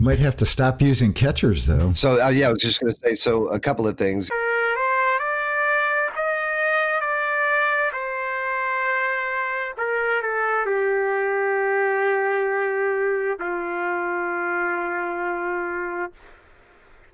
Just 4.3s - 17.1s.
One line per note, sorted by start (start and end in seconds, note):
4.30 4.75 A#4
4.75 5.19 C5
5.19 6.10 D5
6.16 7.00 D#5
7.00 7.91 D5
7.92 9.74 C5
9.77 10.22 A#4
10.22 10.66 A4
10.66 13.38 G4
13.39 16.12 F4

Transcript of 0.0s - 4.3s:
Might have to stop using catchers though. So uh, yeah, I was just going to say. So a couple of things.